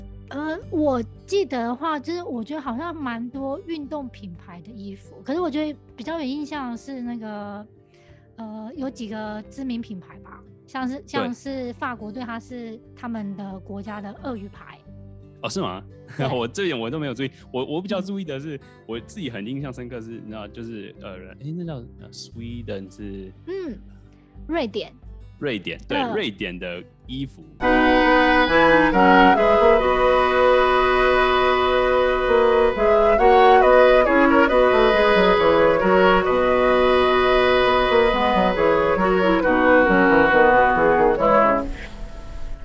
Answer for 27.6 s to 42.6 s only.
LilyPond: <<
  \new Staff \with { instrumentName = "flute" } { \time 4/4 \tempo 4 = 137 fis''2 gis''4 fis''4 | e''4 dis''2.~ | dis''2.~ dis''8. e''16~ | e''8. fis''4 dis''4 cis''4 dis''16~ |
dis''4.~ dis''16 cis''2 dis''16~ | dis''1~ | dis''4 cis''2 b'4 | ais'4 b'4 gis'4 cis''4 | }
  \new Staff \with { instrumentName = "oboe" } { \time 4/4 b'2. ais'4 | b'1~ | b'1~ | b'8. cis''4 b'4 gis'8 ais'8 b'16~ |
b'2~ b'8. ais'4 b'16~ | b'1~ | b'2 ais'4 fis'4~ | fis'2. e'4 | }
  \new Staff \with { instrumentName = "clarinet" } { \time 4/4 dis'2 e'8 dis'8 cis'4 | gis'4 fis'2.~ | fis'2.~ fis'8. gis'16~ | gis'8. fis'2 e'4 fis'16~ |
fis'8. gis'2 fis'4~ fis'16~ | fis'1 | b4 gis'4 fis'8 e'8 dis'4 | cis'4 b2 gis4 | }
  \new Staff \with { instrumentName = "bassoon" } { \time 4/4 b,4 b4 e4 fis4 | gis8 ais8 b2.~ | b2~ b8. ais4 gis16~ | gis8. ais4 b4 cis'4 b16~ |
b16 a8 gis8 fis8 e4 fis4 b,16~ | b,2. b8 ais8 | gis8 fis8 e4 fis4 b,4 | fis8 e8 dis8 b,8 e8 dis8 e8 cis8 | }
>>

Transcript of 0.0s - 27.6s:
呃，我记得的话，就是我觉得好像蛮多运动品牌的衣服，可是我觉得比较有印象的是那个呃，有几个知名品牌吧，像是像是法国队，它是他们的国家的鳄鱼牌，哦，是吗？对我这点我都没有注意。我我比较嗯注意的是，我自己很印象深刻是，你知道，就是呃，哎、那叫呃 Sweden 是嗯，瑞典，瑞典，对，嗯瑞典的衣服